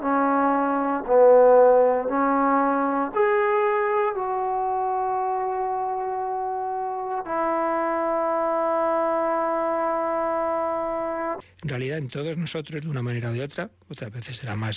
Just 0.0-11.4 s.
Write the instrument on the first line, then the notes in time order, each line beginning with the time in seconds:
trombone
0.00 C#4
1.06 B3
2.08 C#4
3.14 G#4
4.14 F#4
7.25 E4